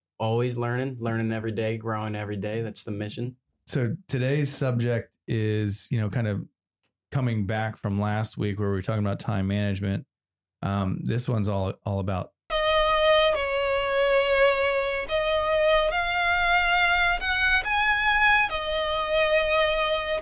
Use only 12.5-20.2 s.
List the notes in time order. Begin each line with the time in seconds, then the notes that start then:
12.50 D#5
13.35 C#5
15.09 D#5
15.91 F5
17.20 F#5
17.64 G#5
18.49 D#5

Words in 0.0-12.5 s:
Always learning, learning every day, growing every day. That's the mission. So today's subject is, you know, kind of coming back from last week where we were talking about time management. Um, this one's all all about